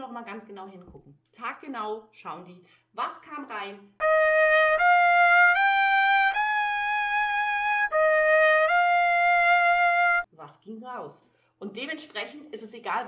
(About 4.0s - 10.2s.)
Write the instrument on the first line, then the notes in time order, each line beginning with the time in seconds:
trumpet
4.00 D#5
4.78 F5
5.55 G5
6.33 G#5
7.91 D#5
8.67 F5